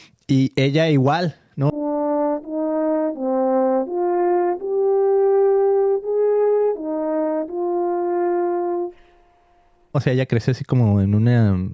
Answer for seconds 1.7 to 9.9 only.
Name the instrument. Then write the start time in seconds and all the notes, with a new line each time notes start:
horn
1.70 D4
2.43 D#4
3.15 C4
3.86 F4
4.59 G4
6.02 G#4
6.75 D#4
7.48 F4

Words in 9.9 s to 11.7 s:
O sea, ella creció así como en una,